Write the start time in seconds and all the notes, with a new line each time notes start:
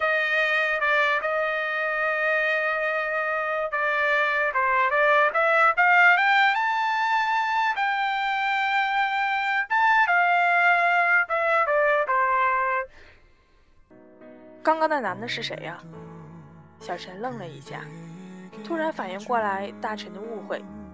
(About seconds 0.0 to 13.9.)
0.00 D#5
0.80 D5
1.21 D#5
3.71 D5
4.54 C5
4.90 D5
5.33 E5
5.76 F5
6.17 G5
6.55 A5
7.75 G5
9.69 A5
10.07 F5
11.28 E5
11.66 D5
12.07 C5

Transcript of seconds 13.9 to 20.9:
：“刚刚那男的是谁呀？”小陈愣了一下，突然反应过来大臣的误会，